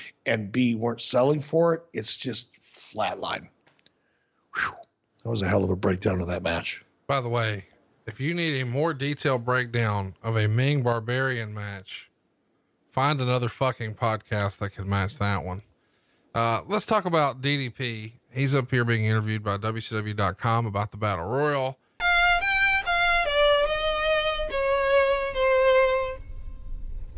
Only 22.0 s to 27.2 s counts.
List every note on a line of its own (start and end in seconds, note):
22.00 22.41 F5
22.41 22.82 G5
22.85 23.25 F5
23.25 23.66 D5
23.66 24.49 D#5
24.50 25.34 C#5
25.34 26.17 C5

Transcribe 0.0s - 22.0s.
and b weren't selling for it. It's just flatline. Whew. That was a hell of a breakdown of that match. By the way, if you need a more detailed breakdown of a Meng Barbarian match, find another fucking podcast that can match that one. Uh, let's talk about DDP. He's up here being interviewed by WCW.com about the Battle Royal.